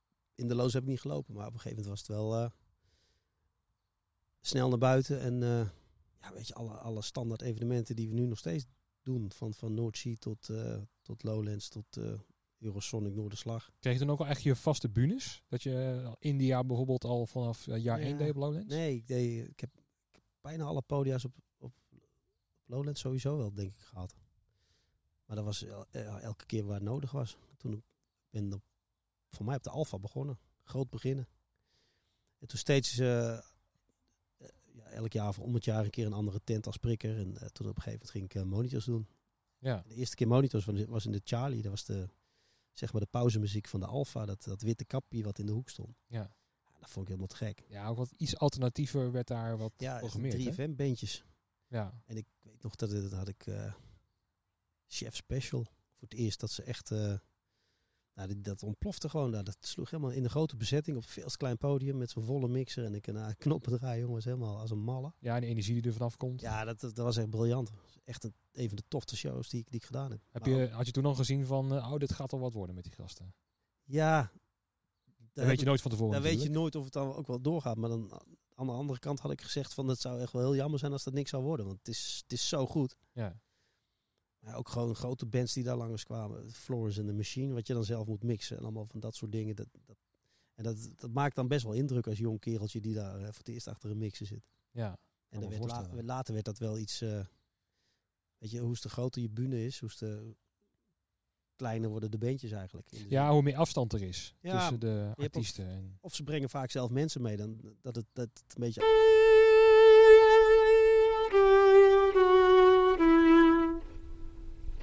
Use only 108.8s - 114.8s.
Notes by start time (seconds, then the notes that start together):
108.80 A4
111.31 G4
112.14 F#4
112.97 E4